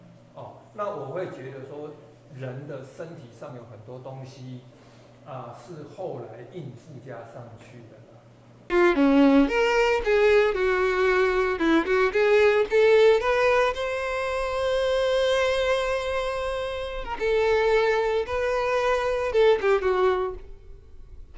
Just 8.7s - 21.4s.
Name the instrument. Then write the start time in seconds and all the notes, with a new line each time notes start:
violin
8.70 F4
8.95 C#4
9.48 A#4
10.04 G#4
10.54 F#4
11.58 E4
11.85 F#4
12.12 G#4
12.70 A4
13.20 B4
13.74 C5
17.04 A#4
17.19 A4
18.26 B4
19.32 A4
19.61 G4
19.81 F#4